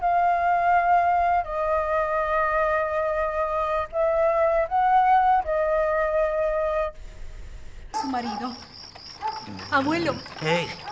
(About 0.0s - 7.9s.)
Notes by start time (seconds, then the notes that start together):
0.00 F5
1.44 D#5
3.92 E5
4.68 F#5
5.44 D#5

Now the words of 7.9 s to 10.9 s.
su marido. Abuelo, eh,